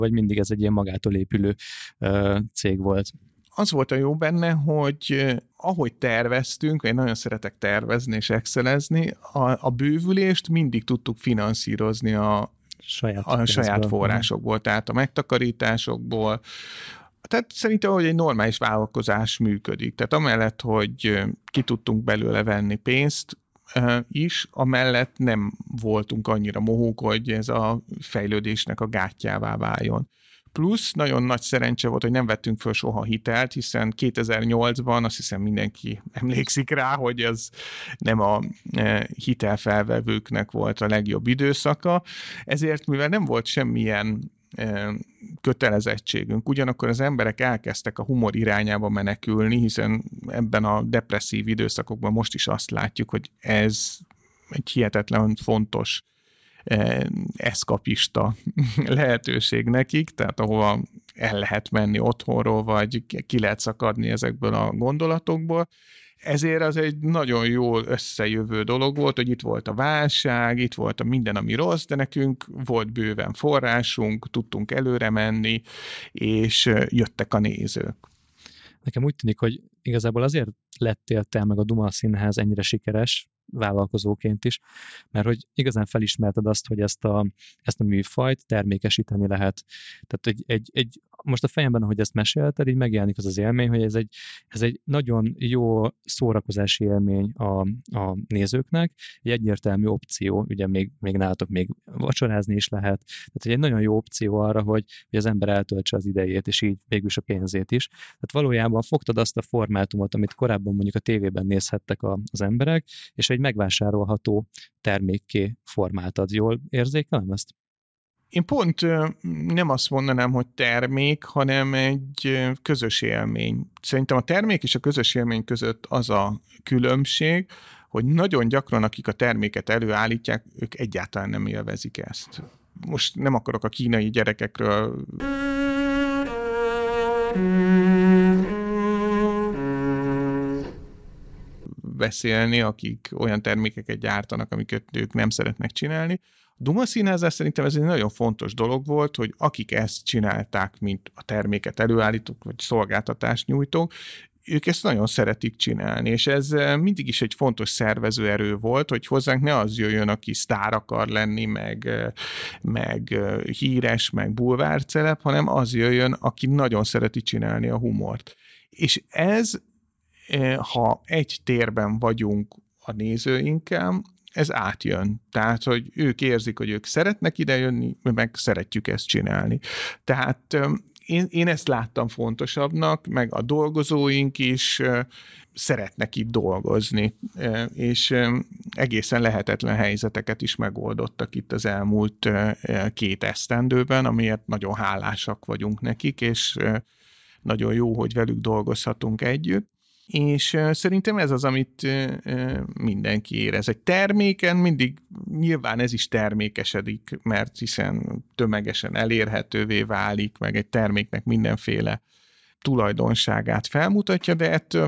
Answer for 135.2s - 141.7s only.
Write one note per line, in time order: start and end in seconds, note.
135.20 136.26 C#4
136.26 137.34 A#3
137.34 138.43 F#3
138.48 139.53 G#3
139.53 140.62 C#3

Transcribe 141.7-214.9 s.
beszélni, akik olyan termékeket gyártanak, amiket ők nem szeretnek csinálni. A Duma színházás szerintem ez egy nagyon fontos dolog volt, hogy akik ezt csinálták, mint a terméket előállítók, vagy szolgáltatást nyújtók, ők ezt nagyon szeretik csinálni, és ez mindig is egy fontos szervező erő volt, hogy hozzánk ne az jöjjön, aki sztár akar lenni, meg, meg híres, meg bulvárcelep, hanem az jöjjön, aki nagyon szereti csinálni a humort. És ez, ha egy térben vagyunk a nézőinkkel, ez átjön. Tehát, hogy ők érzik, hogy ők szeretnek idejönni, meg szeretjük ezt csinálni. Tehát én, én ezt láttam fontosabbnak, meg a dolgozóink is szeretnek itt dolgozni, és egészen lehetetlen helyzeteket is megoldottak itt az elmúlt két esztendőben, amiért nagyon hálásak vagyunk nekik, és nagyon jó, hogy velük dolgozhatunk együtt és szerintem ez az, amit mindenki érez. Egy terméken mindig nyilván ez is termékesedik, mert hiszen tömegesen elérhetővé válik, meg egy terméknek mindenféle tulajdonságát felmutatja, de ettől